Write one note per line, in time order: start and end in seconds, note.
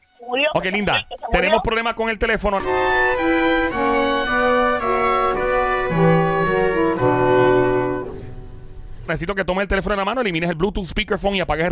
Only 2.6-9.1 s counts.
2.60 3.16 D#4
2.60 3.15 F#4
2.60 2.90 C5
2.60 3.17 A5
2.90 3.70 B4
3.16 3.71 E4
3.16 3.71 G5
3.70 4.25 A#3
3.70 4.24 C#4
3.70 4.25 C#5
3.70 4.80 F#5
4.24 4.79 B3
4.24 4.79 D5
4.79 5.34 A#3
4.79 5.91 F#4
4.79 5.34 C#5
4.79 5.34 E5
5.34 5.90 B3
5.34 6.43 B4
5.34 5.89 D5
5.89 6.43 E3
5.89 6.46 G4
5.89 6.96 C#5
6.43 6.98 F#3
6.43 6.72 F#4
6.43 6.98 A#4
6.72 6.97 E4
6.96 8.08 B2
6.96 8.06 D4
6.96 8.07 F#4
6.96 8.05 B4